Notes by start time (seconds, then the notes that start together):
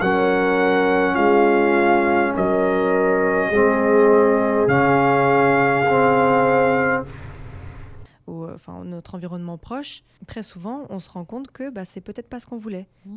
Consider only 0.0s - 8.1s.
0.00 F#3 C#4 A#4 F#5
1.13 G#3 F4 F5
2.35 F#3 A#4 D#5
3.49 G#3 C4 G#4
4.67 C#3 C#4 F5
5.88 C4